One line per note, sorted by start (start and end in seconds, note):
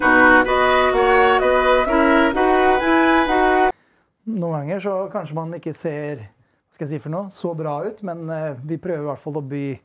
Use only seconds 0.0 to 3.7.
0.00 0.45 B2
0.00 0.43 D#4
0.00 0.44 F#4
0.00 0.45 B4
0.44 0.92 B3
0.44 1.84 F#4
0.44 0.91 B4
0.44 0.93 D#5
0.92 1.39 A#3
0.92 1.41 C#5
0.92 1.39 F#5
1.39 1.86 B3
1.39 1.87 B4
1.39 1.84 D#5
1.84 2.32 C#4
1.84 2.32 E4
1.84 2.34 A#4
1.84 2.31 E5
2.32 2.80 D#4
2.32 2.78 F#4
2.32 3.71 B4
2.32 2.79 F#5
2.79 3.26 E4
2.79 3.27 E4
2.79 3.26 G#5
3.26 3.71 D#4
3.26 3.71 F#4
3.26 3.71 F#5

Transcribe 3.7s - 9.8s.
Noen ganger så kanskje man ikke ser hva skal jeg si for noe, så bra ut, men eh, vi prøver i hvert fall å by